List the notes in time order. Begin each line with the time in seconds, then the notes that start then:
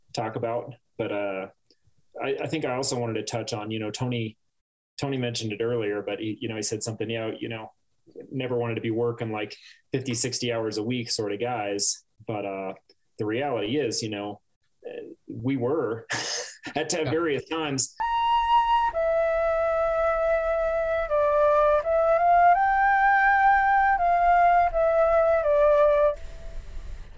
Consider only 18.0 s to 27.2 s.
18.00 A#5
18.93 E5
21.09 D5
21.83 E5
22.18 F5
22.54 G5
23.97 F5
24.71 E5
25.43 D5